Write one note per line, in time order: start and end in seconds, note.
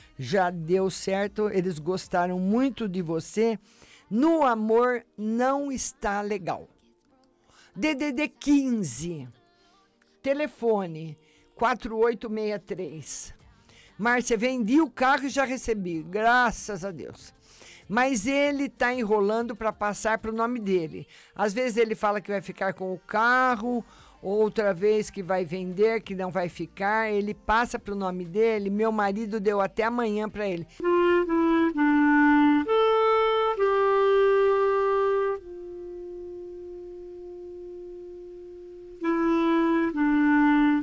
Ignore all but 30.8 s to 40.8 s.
30.80 31.25 F4
31.25 31.70 E4
31.74 32.65 D4
32.65 33.56 A4
33.57 35.38 G4
35.38 39.01 F4
39.01 39.92 E4
39.93 40.82 D4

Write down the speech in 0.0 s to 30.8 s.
Já deu certo, eles gostaram muito de você. No amor não está legal. DDD 15. Telefone 4863. Márcia, vendi o carro e já recebi, graças a Deus. Mas ele está enrolando para passar para o nome dele. Às vezes ele fala que vai ficar com o carro, outra vez que vai vender, que não vai ficar. Ele passa para o nome dele. Meu marido deu até amanhã para ele.